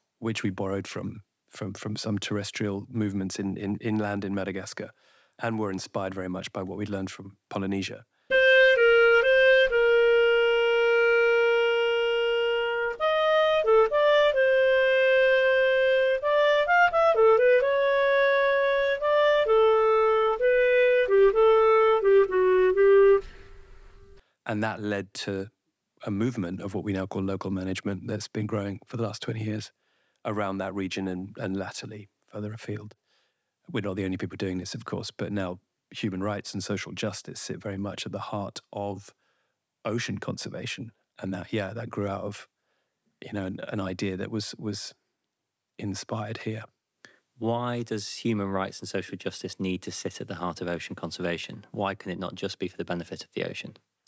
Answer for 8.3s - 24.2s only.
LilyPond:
\new Staff \with { instrumentName = "clarinet" } { \time 4/4 \tempo 4 = 129 c''4 ais'4 c''4 ais'4~ | ais'1~ | ais'2 dis''4. a'8 | d''4 c''2.~ |
c''4 d''4 f''8 e''8 a'8 b'8 | cis''2. d''4 | a'2 b'4. g'8 | a'4. g'8 fis'4 g'4 | }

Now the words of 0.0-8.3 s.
which we borrowed from from, from some terrestrial movements in, in inland in Madagascar and were inspired very much by what we'd learned from Polynesia.